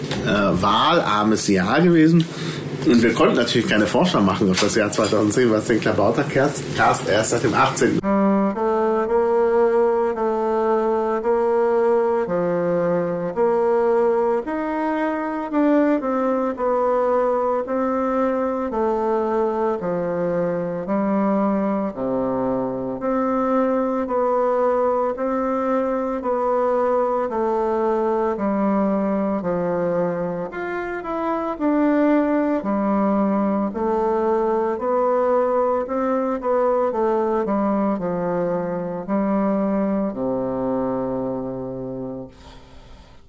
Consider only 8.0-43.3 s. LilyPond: \new Staff \with { instrumentName = "bassoon" } { \time 4/4 \tempo 4 = 56 g8 a8 ais4 a4 ais4 | f4 ais4 dis'4 d'8 c'8 | b4 c'4 a4 f4 | g4 c4 c'4 b4 |
c'4 b4 a4 g4 | f4 f'8 e'8 d'4 g4 | a4 b4 c'8 b8 a8 g8 | f4 g4 c2 | }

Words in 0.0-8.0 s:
äh, wahlarmes Jahr gewesen. Und wir konnten natürlich keine Vorschau machen auf das Jahr 2010, was den Klabautercast erst seit dem 18.